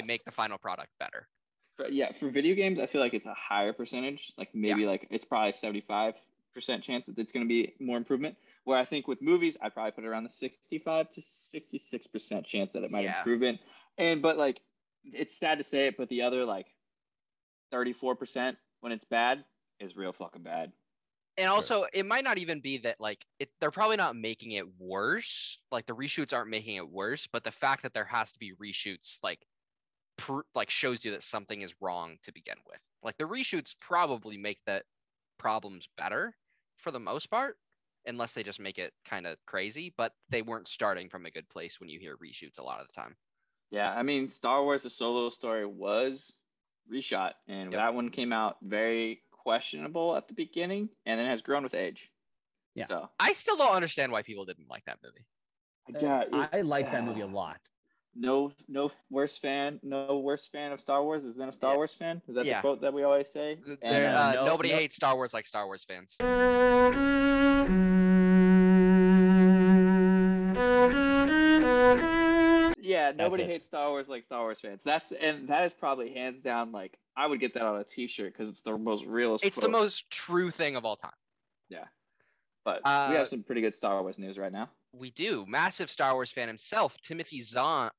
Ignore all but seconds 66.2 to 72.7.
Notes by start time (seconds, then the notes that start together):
66.20 B3
66.93 C#4
67.67 F#3
70.55 B3
70.91 C#4
71.27 D#4
71.62 B3
71.99 E4